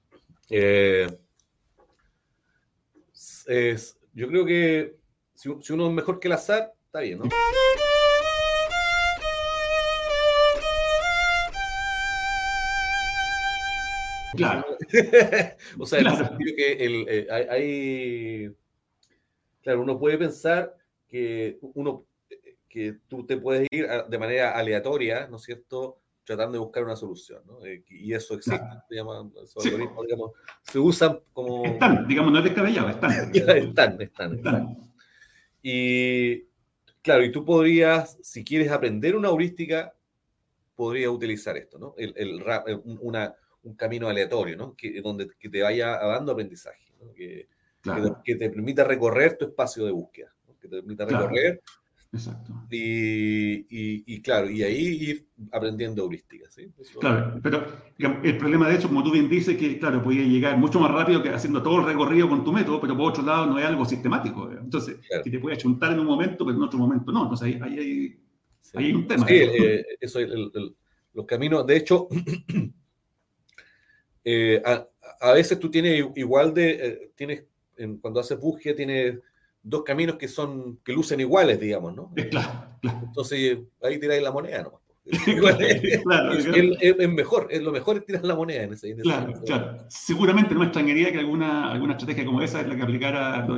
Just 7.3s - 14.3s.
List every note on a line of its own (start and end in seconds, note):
7.30 7.53 A#4
7.53 7.76 C5
7.77 8.21 D5
8.21 8.68 D#5
8.70 9.17 F5
9.21 10.09 D#5
10.09 10.56 D5
10.61 11.01 D#5
11.01 11.48 F5
11.53 14.33 G5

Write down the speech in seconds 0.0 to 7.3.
Eh, es, yo creo que si, si, uno es mejor que el azar, está bien, ¿no?